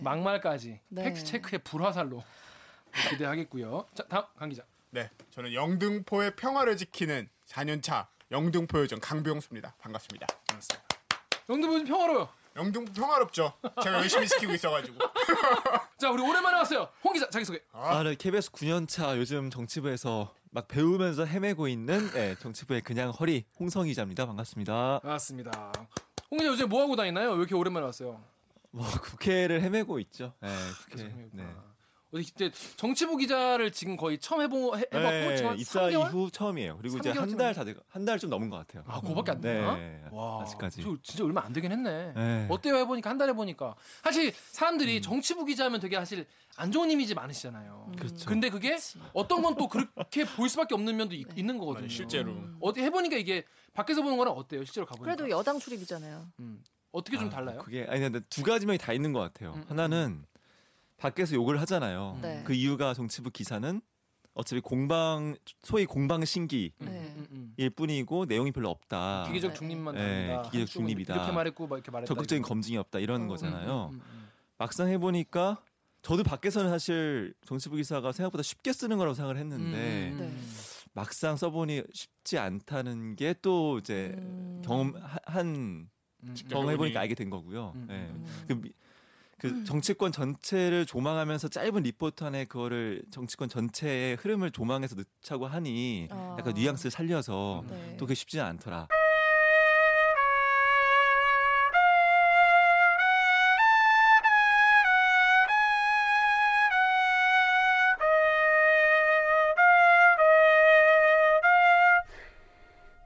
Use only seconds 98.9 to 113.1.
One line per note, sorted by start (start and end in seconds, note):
98.90 100.15 D#5
100.15 101.71 C#5
101.73 102.98 F5
102.98 103.58 F#5
103.58 104.20 A5
104.23 104.84 G#5
104.84 105.47 F#5
105.47 106.70 G#5
106.70 107.95 F#5
107.99 109.56 D#5
109.56 110.17 F5
110.17 111.42 D#5
111.42 112.04 F5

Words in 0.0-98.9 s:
막말까지 네. 팩트 체크의 불화살로 기대하겠고요. 자 다음 강 기자. 네, 저는 영등포의 평화를 지키는 4년차 영등포 요정 강병수입니다. 반갑습니다. 반갑습니다. 영등포 좀 평화로요. 영등포 평화롭죠. 제가 열심히 지키고 있어가지고. 자 우리 오랜만에 왔어요. 홍 기자 자기 소개. 아, 네, KBS 9년차 요즘 정치부에서 막 배우면서 헤매고 있는 네, 정치부의 그냥 허리 홍성 기자입니다. 반갑습니다. 반갑습니다. 홍 기자 요즘 뭐 하고 다니나요? 왜 이렇게 오랜만에 왔어요? 뭐 국회를 헤매고 있죠. 네, 국회. 네. 이제 정치부 기자를 지금 거의 처음 해보 해, 해봤고 네, 지금 한 입사 3개월? 이후 처음이에요. 그리고 이제 3개월 한달다한달 좀 넘은 것 같아요. 아, 그거밖에 안 되나? 네, 와, 아직까지. 저 진짜 얼마 안 되긴 했네. 네. 어때요 해보니까 한 달 해보니까 사실 음. 사람들이 정치부 기자면 되게 사실 안 좋은 이미지 많으시잖아요. 그렇죠. 근데 그게 어떤 건 또 그렇게 보일 수밖에 없는 면도 있, 는 거거든요. 실제로. 어디 해보니까 이게 밖에서 보는 거랑 어때요? 실제로 가보니까. 그래도 여당 출입이잖아요. 음. 어떻게 좀 아, 달라요? 그게 아니 근데 두 가지 면이 다 있는 것 같아요. 음, 하나는 밖에서 욕을 하잖아요. 네. 그 이유가 정치부 기사는 어차피 공방 소위 공방 신기일 음, 네. 음, 음. 뿐이고 내용이 별로 없다. 기계적 네. 중립만 네. 기계적 중립이다. 이렇게 말했고 막 이렇게 말했다. 적극적인 이거. 검증이 없다 이런 음, 거잖아요. 음, 음, 막상 해보니까 저도 밖에서는 사실 정치부 기사가 생각보다 쉽게 쓰는 거라고 생각을 했는데 음, 음, 네. 음. 막상 써보니 쉽지 않다는 게 또 이제 음. 경험한 음, 경험해보니까 알게 된 거고요. 음, 네. 음. 그, 미- 그 정치권 전체를 조망하면서 짧은 리포트 안에 그거를 정치권 전체의 흐름을 조망해서 넣자고 하니 아. 약간 뉘앙스를 살려서 네. 또 그게 쉽지는 않더라.